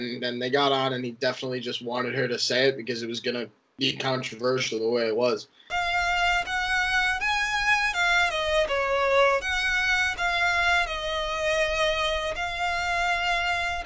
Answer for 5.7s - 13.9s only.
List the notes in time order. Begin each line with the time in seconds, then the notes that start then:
5.70 F5
6.46 F#5
7.19 G#5
7.93 F5
8.30 D#5
8.68 C#5
9.41 F#5
10.17 F5
10.86 D#5
12.35 F5